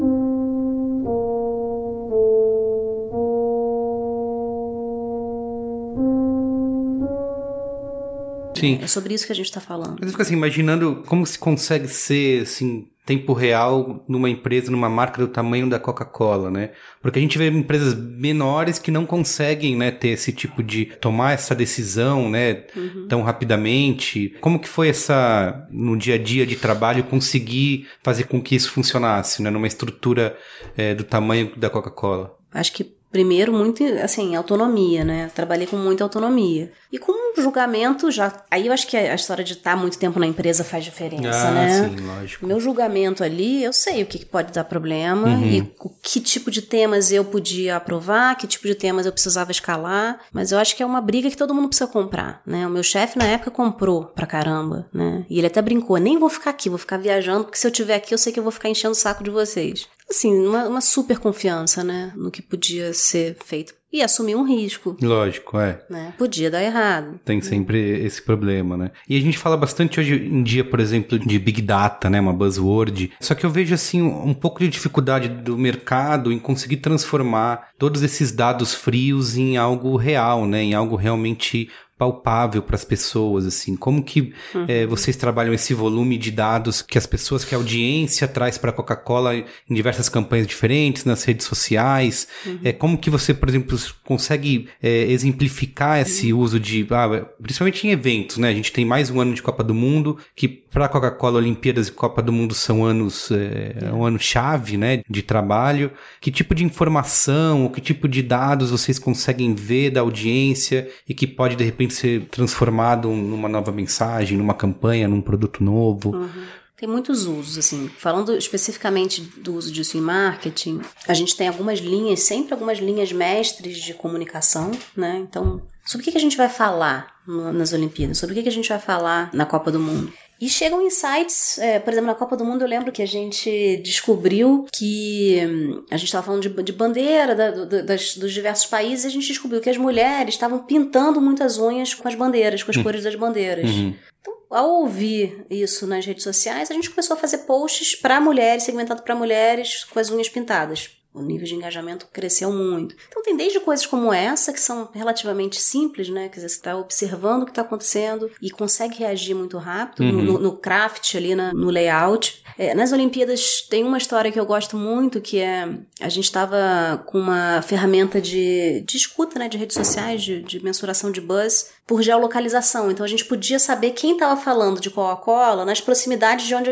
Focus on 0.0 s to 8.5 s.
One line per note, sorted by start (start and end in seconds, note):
0.00 1.03 C4
1.05 2.08 A#3
2.08 3.11 A3
3.11 5.95 A#3
5.95 6.99 C4
7.00 8.55 C#4